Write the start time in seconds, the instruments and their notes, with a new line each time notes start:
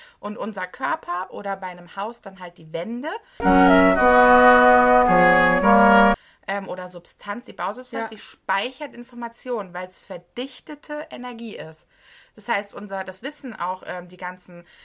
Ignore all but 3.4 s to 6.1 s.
3.40 bassoon F#3, clarinet C#4, oboe A#4, flute F#5
3.68 flute E5
3.95 bassoon B3, oboe F#4, flute D#5
4.01 clarinet B3
5.06 bassoon F3, oboe G#4, flute C#5
5.61 bassoon G3, clarinet A#3, oboe A#4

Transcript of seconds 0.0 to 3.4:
Und unser Körper oder bei einem Haus dann halt die Wände